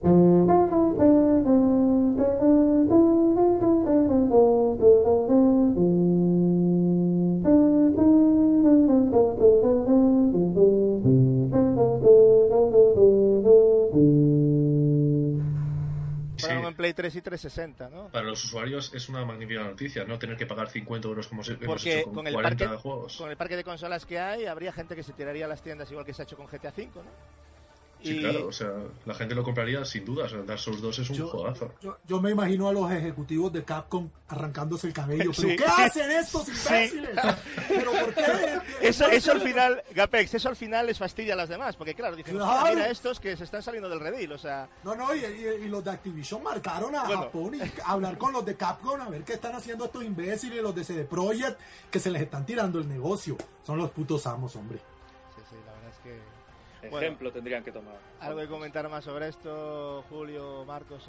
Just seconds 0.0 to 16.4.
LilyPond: \new Staff \with { instrumentName = "tuba" } { \time 4/4 \tempo 4 = 125 f4 f'8 e'8 d'4 c'4~ | c'8 cis'8 d'4 e'4 f'8 e'8 | d'8 c'8 ais4 a8 ais8 c'4 | f2.~ f8 d'8~ |
d'8 dis'4. d'8 c'8 ais8 a8 | b8 c'4 f8 g4 c4 | c'8 ais8 a4 ais8 a8 g4 | a4 d2. | }